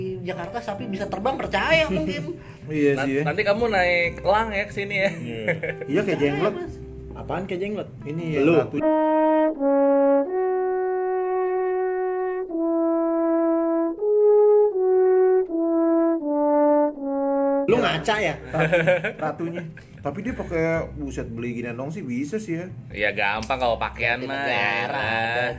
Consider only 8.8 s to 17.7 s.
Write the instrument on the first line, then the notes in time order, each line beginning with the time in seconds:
horn
8.80 D#4
9.54 C#4
10.25 F#4
12.49 E4
13.98 G#4
14.71 F#4
15.48 E4
16.20 D4
16.94 C#4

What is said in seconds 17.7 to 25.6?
lu ngaca ya Ratu- ratunya. Tapi dia pakai buset beli gini dong sih bisa sih ya. Ya gampang kalau pakaian mah ya.